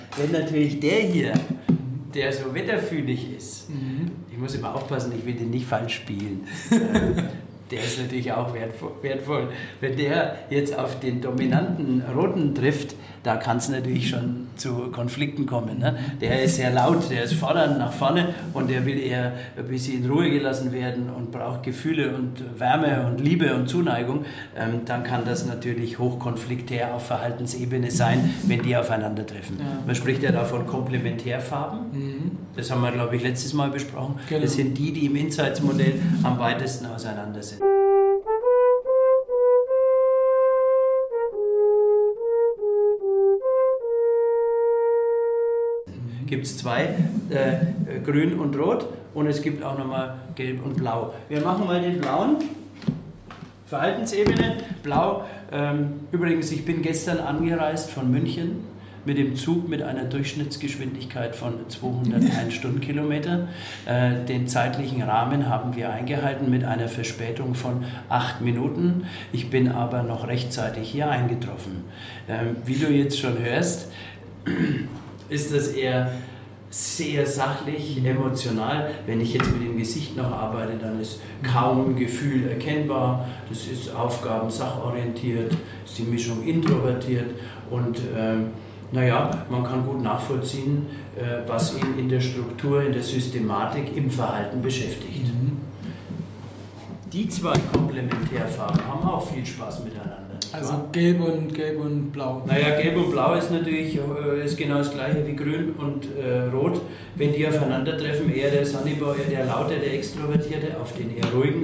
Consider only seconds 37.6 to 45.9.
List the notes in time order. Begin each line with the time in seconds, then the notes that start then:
37.60 G4
38.25 A4
38.42 B4
38.85 C5
39.28 B4
39.66 C5
41.11 A#4
41.32 G#4
42.16 A#4
42.57 G#4
42.99 G4
43.40 C5
43.80 A#4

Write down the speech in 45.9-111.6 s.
Mhm. Gibt es zwei, äh, grün und rot und es gibt auch nochmal gelb und blau. Wir machen mal den blauen. Verhaltensebene, blau. Ähm, übrigens, ich bin gestern angereist von München mit dem Zug mit einer Durchschnittsgeschwindigkeit von 201 Stundenkilometer. Äh, den zeitlichen Rahmen haben wir eingehalten mit einer Verspätung von acht Minuten. Ich bin aber noch rechtzeitig hier eingetroffen. Ähm, wie du jetzt schon hörst, ist das eher sehr sachlich, emotional. Wenn ich jetzt mit dem Gesicht noch arbeite, dann ist kaum Gefühl erkennbar. Das ist Aufgaben sachorientiert, ist die Mischung introvertiert und ähm, naja, man kann gut nachvollziehen, äh, was ihn in der Struktur, in der Systematik, im Verhalten beschäftigt. Mhm. Die zwei Komplementärfarben haben auch viel Spaß miteinander. Also gelb und gelb und blau. Naja, gelb und blau ist natürlich äh, ist genau das gleiche wie grün und äh, rot. Wenn die aufeinandertreffen, eher der Sunnybau, eher der laute, der Extrovertierte, auf den eher ruhigen,